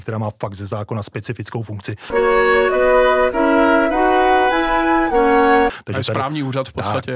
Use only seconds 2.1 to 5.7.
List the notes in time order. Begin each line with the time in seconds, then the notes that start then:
2.10 A#3 F#4 C#5
2.70 B3 B4 D#5
3.32 C#4 E4 A#4 E5
3.89 D#4 F#4 B4 F#5
4.50 E4 G#5
5.09 A#3 C#4 C#5 F#5